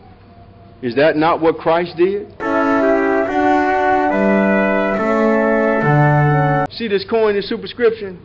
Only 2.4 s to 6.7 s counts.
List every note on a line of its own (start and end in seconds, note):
2.40 3.26 C#4
2.40 3.26 E4
2.40 2.82 A4
2.40 3.27 E5
2.82 3.25 G4
3.27 4.97 D4
3.27 4.10 D4
3.27 4.09 F#4
3.27 4.11 F#5
4.09 4.95 G3
4.09 4.95 B4
4.09 5.82 E5
4.97 5.82 A3
4.97 5.83 C#4
4.97 6.66 A4
5.82 6.66 D3
5.82 6.26 D4
5.82 6.66 F#5
6.26 6.66 C#4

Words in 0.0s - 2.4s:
Is that not what Christ did?